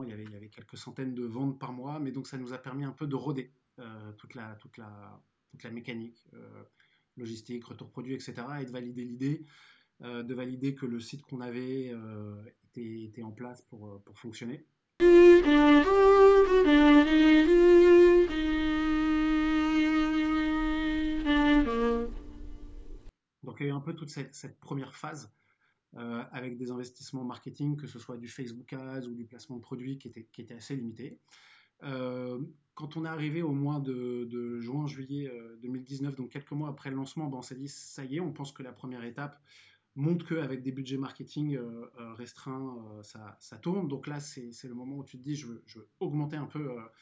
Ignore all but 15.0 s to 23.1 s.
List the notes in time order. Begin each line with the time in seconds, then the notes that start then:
15.00 F4
15.45 D4
15.84 G4
16.47 F#4
16.64 D4
17.05 D#4
17.46 F4
18.29 D#4
21.25 D4
21.65 A#3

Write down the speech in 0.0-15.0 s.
Il y, avait, quelques centaines de ventes par mois, mais donc ça nous a permis un peu de roder toute, la, toute, la, toute la mécanique logistique, retour produit, etc. et de valider l'idée. de valider que le site qu'on avait était, en place pour, pour fonctionner.